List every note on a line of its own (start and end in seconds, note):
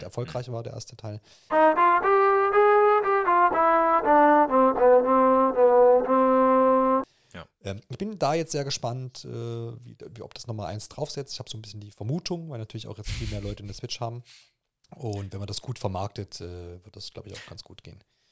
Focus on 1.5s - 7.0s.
1.51 1.76 D#4
1.76 2.01 F4
2.03 2.52 G4
2.52 3.02 G#4
3.03 3.26 G4
3.26 3.51 F4
3.53 4.03 E4
4.04 4.49 D4
4.49 4.74 C4
4.78 5.04 B3
5.04 5.54 C4
5.54 6.04 B3
6.05 7.04 C4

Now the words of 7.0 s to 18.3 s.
Ja. Ähm, ich bin da jetzt sehr gespannt, äh, wie, wie, ob das nochmal eins draufsetzt. Ich habe so ein bisschen die Vermutung, weil natürlich auch jetzt viel mehr Leute in der Switch haben. Und wenn man das gut vermarktet, äh, wird das, glaube ich, auch ganz gut gehen.